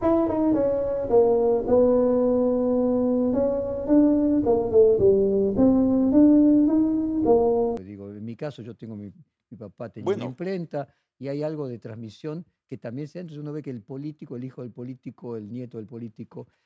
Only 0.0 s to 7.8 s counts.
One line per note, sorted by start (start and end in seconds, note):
0.01 0.28 E4
0.28 0.53 D#4
0.53 1.09 C#4
1.09 1.65 A#3
1.67 3.33 B3
3.33 3.87 C#4
3.87 4.42 D4
4.45 4.71 A#3
4.71 4.98 A3
4.99 5.55 G3
5.57 6.12 C4
6.12 6.67 D4
6.67 7.22 D#4
7.25 7.77 A#3